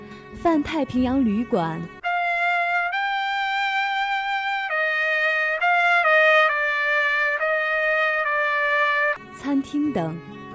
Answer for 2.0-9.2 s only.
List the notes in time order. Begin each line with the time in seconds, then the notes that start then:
2.03 F5
2.92 G5
4.69 D#5
5.61 F5
6.03 D#5
6.49 D5
7.39 D#5
8.24 D5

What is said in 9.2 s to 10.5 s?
餐厅等，